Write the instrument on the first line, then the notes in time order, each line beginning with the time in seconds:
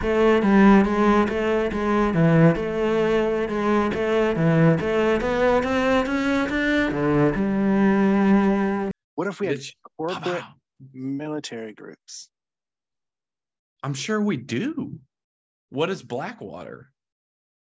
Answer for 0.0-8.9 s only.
cello
0.02 A3
0.42 G3
0.85 G#3
1.28 A3
1.72 G#3
2.14 E3
2.55 A3
3.48 G#3
3.94 A3
4.36 E3
4.80 A3
5.20 B3
5.63 C4
6.06 C#4
6.49 D4
6.91 D3
7.35 G3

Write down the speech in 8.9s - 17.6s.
What if we had Bitch. corporate military groups? I'm sure we do. What is Blackwater?